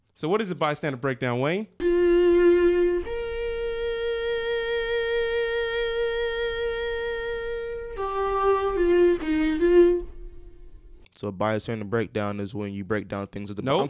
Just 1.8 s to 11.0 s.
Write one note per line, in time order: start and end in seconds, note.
1.80 3.03 F4
3.05 7.97 A#4
7.97 8.76 G4
8.76 9.17 F4
9.21 9.59 D#4
9.59 10.00 F4